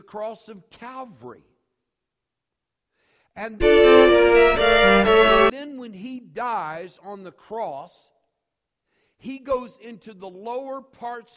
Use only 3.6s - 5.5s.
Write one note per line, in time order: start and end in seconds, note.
3.60 3.84 D4
3.60 4.55 F4
3.60 4.08 A4
3.60 4.34 D5
3.84 4.08 C4
4.08 4.56 A#3
4.08 4.55 A#4
4.34 4.58 E5
4.55 4.82 A3
4.55 5.04 A#4
4.55 5.04 D5
4.55 5.04 F5
4.82 5.06 G3
5.04 5.50 A3
5.04 5.28 A4
5.04 5.50 C#5
5.04 5.50 E5
5.29 5.50 G4